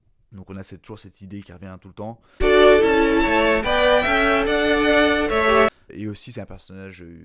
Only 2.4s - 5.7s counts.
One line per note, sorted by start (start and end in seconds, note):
2.40 2.82 D4
2.40 2.79 F#4
2.40 3.21 A4
2.40 2.82 D5
2.79 3.24 C#4
2.79 3.62 E4
2.79 3.62 A5
3.21 3.63 A3
3.21 3.62 C#5
3.62 4.04 B3
3.62 4.05 B4
3.62 4.02 D5
3.62 4.45 G5
4.02 4.46 C#4
4.02 5.47 A4
4.02 4.43 E5
4.45 5.29 D4
4.45 5.28 D5
4.45 5.29 F#5
5.29 5.69 A3
5.29 5.69 C#5
5.29 5.69 E5
5.47 5.68 G4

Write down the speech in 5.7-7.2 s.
Et aussi c'est un personnage